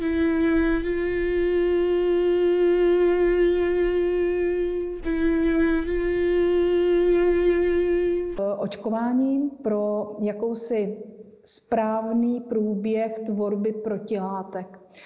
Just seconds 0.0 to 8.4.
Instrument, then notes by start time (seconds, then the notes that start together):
viola
0.00 E4
0.83 F4
5.04 E4
5.86 F4